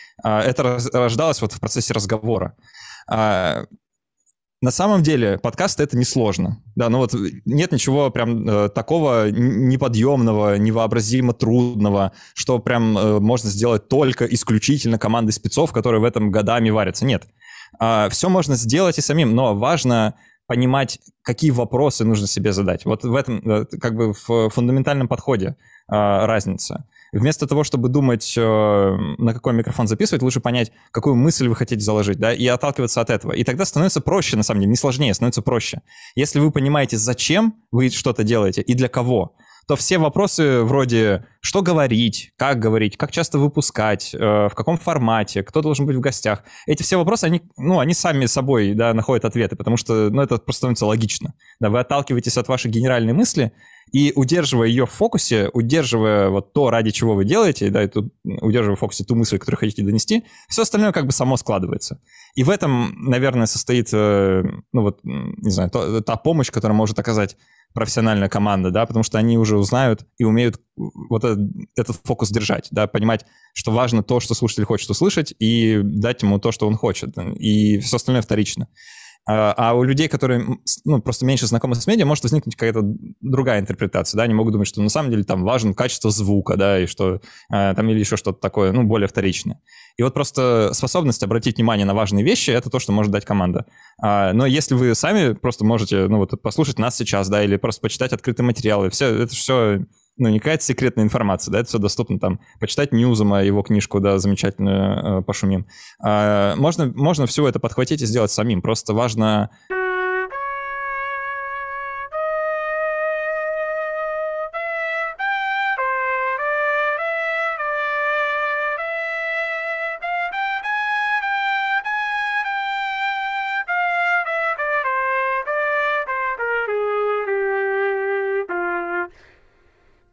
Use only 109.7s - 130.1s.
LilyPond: \new Staff \with { instrumentName = "trumpet" } { \time 4/4 \tempo 4 = 99 fis'4 cis''2. | dis''1 | e''4 g''4 c''4 d''4 | e''4 d''2 e''4~ |
e''4 f''8 g''8 gis''4 g''4 | gis''4 g''2 f''4 | e''8 d''8 c''4 d''4 c''8 ais'8 | gis'4 g'2 f'4 | }